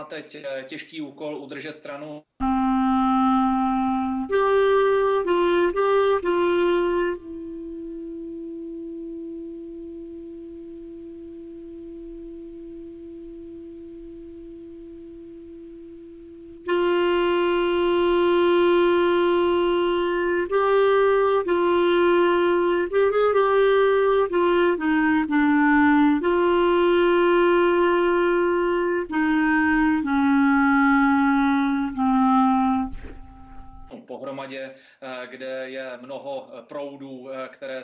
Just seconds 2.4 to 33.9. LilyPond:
\new Staff \with { instrumentName = "clarinet" } { \time 4/4 \tempo 4 = 63 c'2 g'4 f'8 g'8 | f'4 e'2.~ | e'1~ | e'2. f'4~ |
f'2. g'4 | f'4. g'16 gis'16 g'4 f'8 dis'8 | d'4 f'2. | dis'4 cis'2 c'4 | }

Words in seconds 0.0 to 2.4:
teď těžký úkol udržet stranu